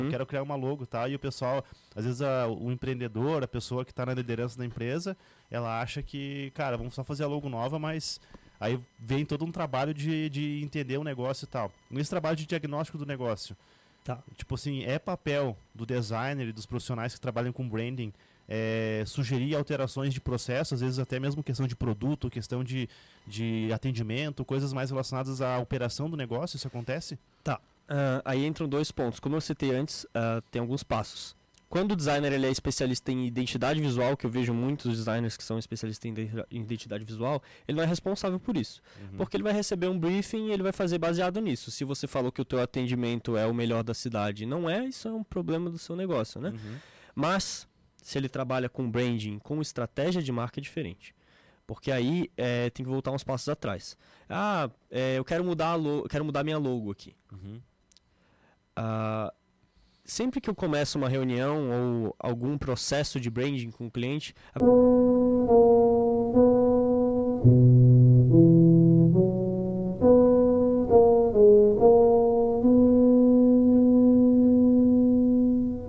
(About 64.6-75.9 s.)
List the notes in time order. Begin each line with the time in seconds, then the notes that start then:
64.60 B3
65.47 A#3
66.33 B3
67.43 B2
68.30 E3
69.13 F#3
70.01 B3
70.90 A#3
71.33 G#3
71.79 A#3
72.62 B3